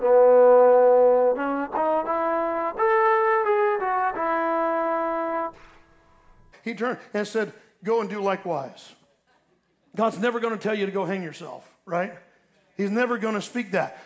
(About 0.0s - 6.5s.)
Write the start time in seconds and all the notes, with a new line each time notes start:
0.00 B3
1.35 C#4
1.76 D#4
2.05 E4
2.77 A4
3.45 G#4
3.79 F#4
4.15 E4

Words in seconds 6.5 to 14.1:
He turned and said, Go and do likewise. God's never going to tell you to go hang yourself, right? He's never going to speak that.